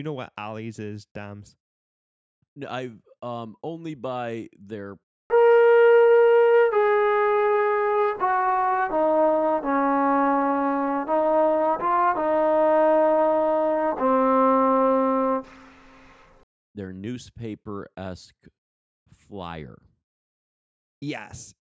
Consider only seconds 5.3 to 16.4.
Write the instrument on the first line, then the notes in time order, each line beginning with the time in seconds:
trombone
5.30 A#4
6.71 G#4
8.20 F#4
8.90 D#4
9.62 C#4
11.07 D#4
11.79 F4
12.15 D#4
13.98 C4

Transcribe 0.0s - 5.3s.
you know what Ollie's is, Doms? No, I um only by their